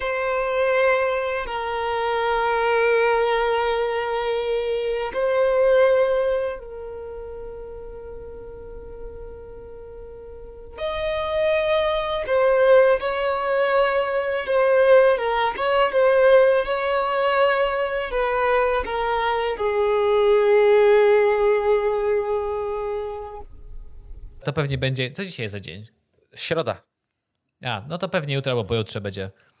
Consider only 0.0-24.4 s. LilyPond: \new Staff \with { instrumentName = "violin" } { \time 4/4 \tempo 4 = 82 c''2 ais'2~ | ais'2. c''4~ | c''4 ais'2.~ | ais'2~ ais'8. dis''4~ dis''16~ |
dis''8. c''4 cis''2 c''16~ | c''8. ais'8 cis''8 c''4 cis''4~ cis''16~ | cis''8. b'4 ais'4 gis'4~ gis'16~ | gis'1 | }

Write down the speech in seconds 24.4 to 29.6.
To pewnie będzie. Co dzisiaj jest za dzień? Środa. A, no to pewnie jutro albo pojutrze będzie